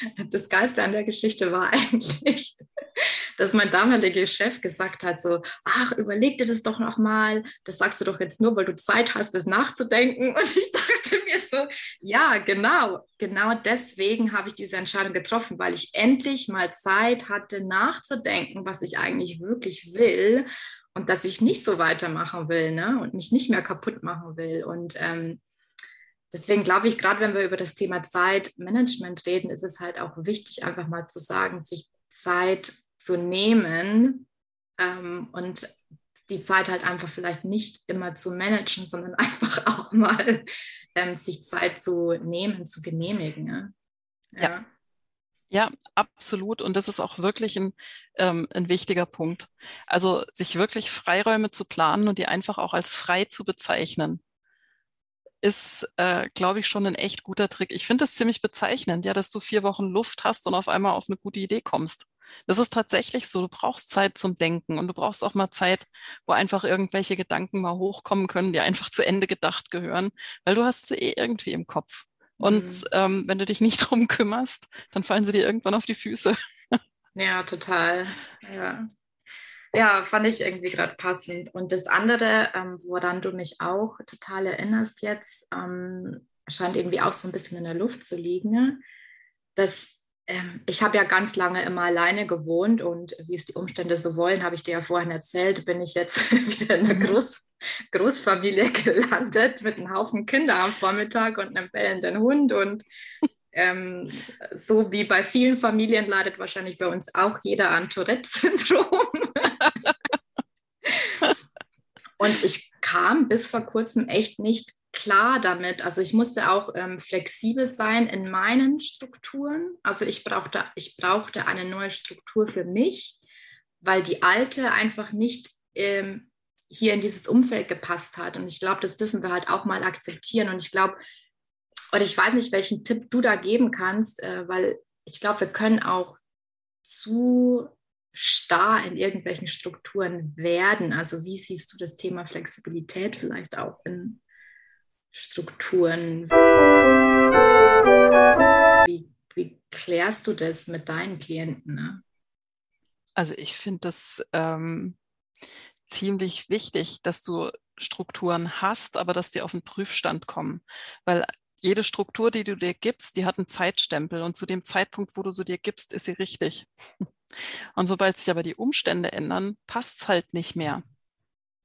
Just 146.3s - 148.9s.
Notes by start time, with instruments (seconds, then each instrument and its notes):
146.30 tuba E4, trombone G4, horn B4, trumpet E5
146.56 tuba D4
146.81 tuba C4, horn C5
147.31 tuba B3, trombone A4, trumpet F#5
147.58 tuba A3
147.83 tuba B3, trombone G4, horn D5, trumpet G5
148.11 trombone F#4, trumpet G#5
148.35 tuba C#4, trombone E4, horn E5, trumpet A5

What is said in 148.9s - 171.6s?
Wie, wie klärst du das mit deinen Klienten? Ne? Also ich finde das ähm, ziemlich wichtig, dass du Strukturen hast, aber dass die auf den Prüfstand kommen. Weil jede Struktur, die du dir gibst, die hat einen Zeitstempel und zu dem Zeitpunkt, wo du sie dir gibst, ist sie richtig. Und sobald sich aber die Umstände ändern, passt's halt nicht mehr.